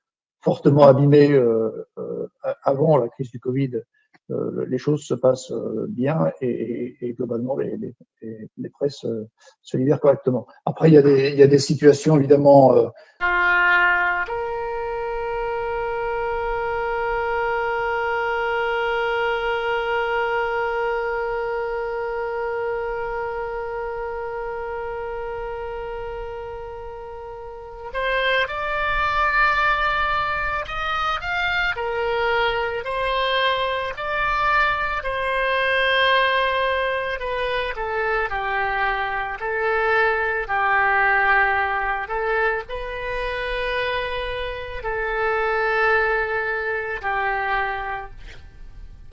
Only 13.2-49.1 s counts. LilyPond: \new Staff \with { instrumentName = "oboe" } { \time 4/4 \tempo 4 = 55 f'4 ais'2.~ | ais'1~ | ais'1~ | ais'4. c''8 d''2 |
dis''8 f''8 ais'4 c''4 d''4 | c''2 b'8 a'8 g'4 | a'4 g'4. a'8 b'4~ | b'4 a'2 g'4 | }